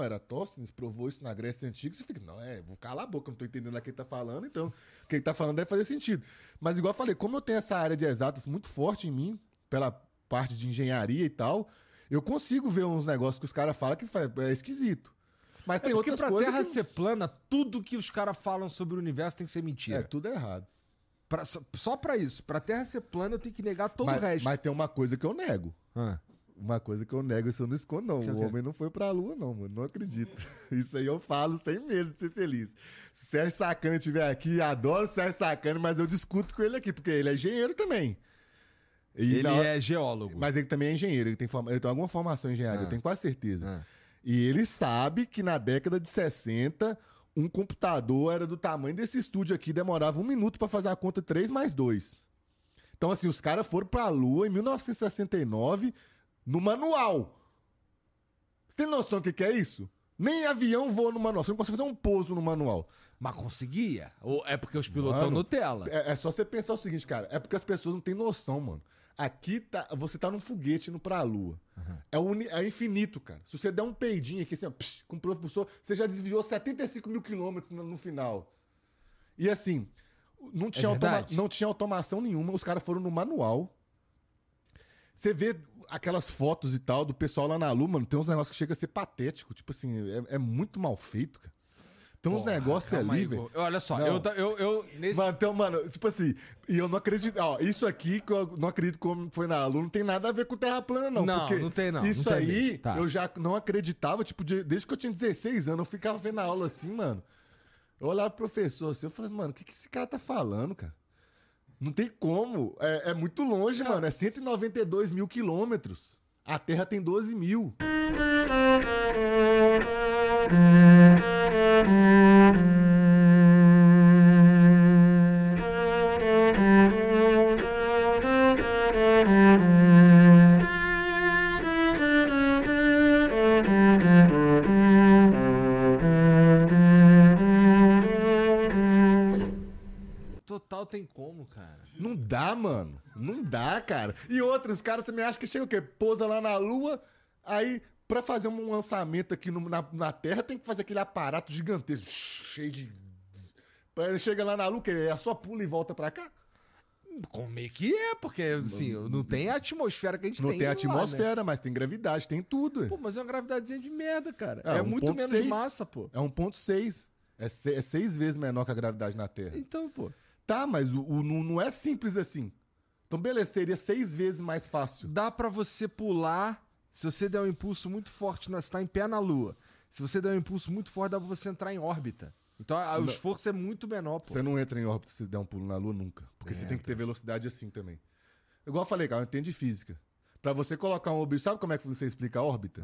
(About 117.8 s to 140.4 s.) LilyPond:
\new Staff \with { instrumentName = "cello" } { \time 4/4 \tempo 4 = 89 dis'8 d'8 c'8 ais8 a4 ais4 | f4 ais8 a8 g4 f4~ | f2.~ f8 ais8~ | ais8 a8 g8 a4 ais4 c'8 |
ais8 a8 g8 f4. f'4~ | f'8 e'8 d'8 cis'8 d'4 a8 g8 | f8 d8 g4 c4 e4 | f4 g4 a4 g4 | }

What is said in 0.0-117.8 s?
Eratóstenes provou isso na Grécia Antiga, você fica, não, é, vou calar a boca, não tô entendendo a quem tá falando, então o que ele tá falando deve fazer sentido. Mas igual eu falei, como eu tenho essa área de exatas muito forte em mim, pela parte de engenharia e tal, eu consigo ver uns negócios que os caras falam que é esquisito. Mas É tem outras pra coisas Terra que... ser plana, tudo que os caras falam sobre o universo tem que ser mentira. É, tudo errado. Pra- só, só pra isso. Pra Terra ser plana, eu tenho que negar todo mas, o resto. mas tem uma coisa que eu nego. Ah. Uma coisa que eu nego, isso eu não escondo, não. É o homem não foi pra lua, não, mano. Não acredito. Isso aí eu falo sem medo de ser feliz. Se o Sérgio Sacana estiver aqui, adoro o Sérgio Sacana, mas eu discuto com ele aqui, porque ele é engenheiro também. E Ele hora- é geólogo. Mas ele também é engenheiro, ele tem, forma... ele tem alguma formação em engenharia, Ah. eu tenho quase certeza. Ah. E ele sabe que na década de 60, um computador era do tamanho desse estúdio aqui, demorava um minuto pra fazer a conta 3 mais 2. Então, assim, os caras foram pra Lua em 1969 no manual. Você tem noção do que, é isso? Nem avião voa no manual. Você não consegue fazer um pouso no manual. Mas conseguia? Ou é porque os pilotos estão Nutella? É, é só você pensar o seguinte, cara. É porque as pessoas não têm noção, mano. Aqui tá, você tá num foguete indo pra Lua. É, uni- é infinito, cara. Se você der um peidinho aqui, assim, ó, psh, com o propulsor, você já desviou 75 mil quilômetros no, no final. E assim, não tinha, automa- verdade? não tinha automação nenhuma. Os caras foram no manual. Você vê aquelas fotos e tal do pessoal lá na Lua, mano, tem uns negócios que chega a ser patético. Tipo assim, é, é muito mal feito, cara. Tem uns negócios ali, aí, velho. Olha só, Não. eu, eu, eu nesse... Mano, então, mano, tipo assim, e eu não acredito. Ó, isso aqui que eu não acredito como foi na Lua, não tem nada a ver com terra plana, não. Não, não tem, não, Isso não tem aí. Tá. eu já não acreditava, tipo, de- desde que eu tinha 16 anos, eu ficava vendo a aula assim, mano. Eu olhava pro professor assim, eu falei, mano, o que, que esse cara tá falando, cara? Não tem como. É, é muito longe, mano. É 192 mil quilômetros. A Terra tem 12 mil.